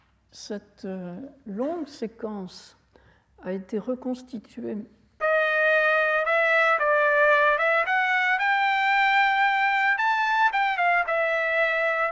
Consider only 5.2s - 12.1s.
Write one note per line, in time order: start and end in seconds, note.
5.20 6.25 D#5
6.25 6.78 E5
6.79 7.58 D5
7.58 7.84 E5
7.86 8.39 F#5
8.39 9.97 G5
9.97 10.50 A5
10.52 10.77 G5
10.77 11.04 F5
11.07 12.11 E5